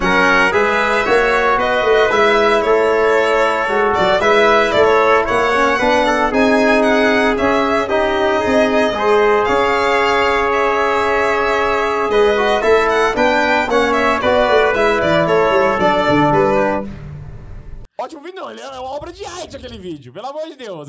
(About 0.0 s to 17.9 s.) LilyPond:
<<
  \new Staff \with { instrumentName = "violin" } { \time 4/4 \tempo 4 = 114 fis''4 e''2 dis''4 | e''4 cis''2~ cis''8 d''8 | e''4 d''16 cis''8. fis''2 | gis''4 fis''4 e''4 dis''4~ |
dis''2 f''2 | e''2. dis''4 | e''8 fis''8 g''4 fis''8 e''8 d''4 | e''8 d''8 cis''4 d''4 b'4 | }
  \new Staff \with { instrumentName = "trumpet" } { \time 4/4 ais'4 b'4 cis''4 b'4~ | b'4 a'2. | b'4 a'4 cis''4 b'8 a'8 | gis'2. g'4 |
gis'4 c''4 cis''2~ | cis''2. b'4 | a'4 b'4 cis''4 b'4~ | b'4 a'2~ a'8 g'8 | }
  \new Staff \with { instrumentName = "trombone" } { \time 4/4 cis'4 gis'4 fis'2 | e'2. fis'4 | e'2~ e'8 cis'8 d'4 | dis'2 cis'4 dis'4~ |
dis'4 gis'2.~ | gis'2.~ gis'8 fis'8 | e'4 d'4 cis'4 fis'4 | e'2 d'2 | }
  \new Staff \with { instrumentName = "tuba" } { \time 4/4 fis4 gis4 ais4 b8 a8 | gis4 a2 gis8 fis8 | gis4 a4 ais4 b4 | c'2 cis'2 |
c'4 gis4 cis'2~ | cis'2. gis4 | a4 b4 ais4 b8 a8 | gis8 e8 a8 g8 fis8 d8 g4 | }
>>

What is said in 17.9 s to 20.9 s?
Ótimo vídeo, não. Ele é uma obra de arte, aquele vídeo. Pelo amor de Deus.